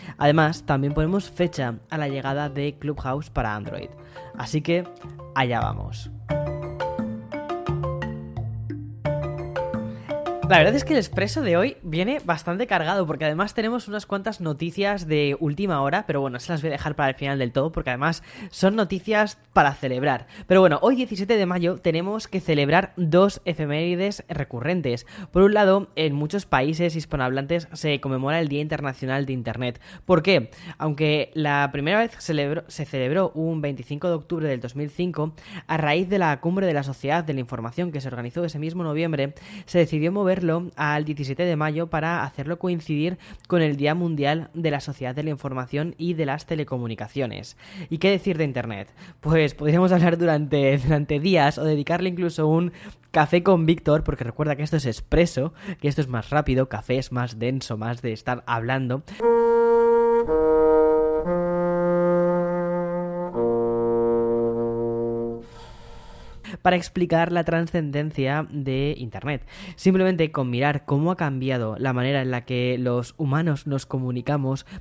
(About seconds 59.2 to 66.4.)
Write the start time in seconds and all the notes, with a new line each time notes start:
59.20 A#3
60.26 D#3
61.24 F3
63.32 A#2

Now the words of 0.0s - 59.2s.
Además, también ponemos fecha a la llegada de Clubhouse para Android. Así que, allá vamos. La verdad es que el expreso de hoy viene bastante cargado porque además tenemos unas cuantas noticias de última hora, pero bueno, se las voy a dejar para el final del todo porque además son noticias para celebrar. Pero bueno, hoy 17 de mayo tenemos que celebrar dos efemérides recurrentes. Por un lado, en muchos países hispanohablantes se conmemora el Día Internacional de Internet. ¿Por qué? Aunque la primera vez se celebró un 25 de octubre del 2005, a raíz de la cumbre de la Sociedad de la Información que se organizó ese mismo noviembre, se decidió mover al 17 de mayo para hacerlo coincidir con el Día Mundial de la Sociedad de la Información y de las Telecomunicaciones. ¿Y qué decir de Internet? Pues podríamos hablar durante, durante días o dedicarle incluso un café con Víctor, porque recuerda que esto es expreso, que esto es más rápido, café es más denso, más de estar hablando,